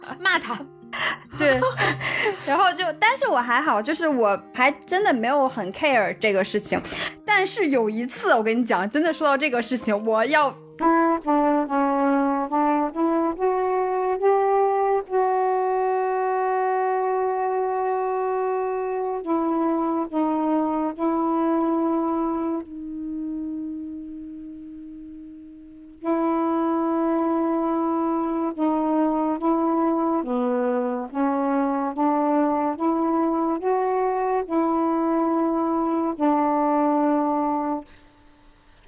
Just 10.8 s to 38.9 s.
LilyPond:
\new Staff \with { instrumentName = "saxophone" } { \time 4/4 \tempo 4 = 71 e'8 d'8 cis'4 d'8 e'8 fis'4 | g'4 fis'2.~ | fis'2 e'4 dis'4 | e'2 dis'2~ |
dis'2 e'2~ | e'4 dis'4 e'4 b4 | cis'4 d'4 e'4 fis'4 | e'2 d'2 | }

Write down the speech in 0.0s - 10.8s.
骂他！对，然后就，但是我还好，就是我还真的没有很 care 这个事情。但是有一次，我跟你讲，真的说到这个事情，我要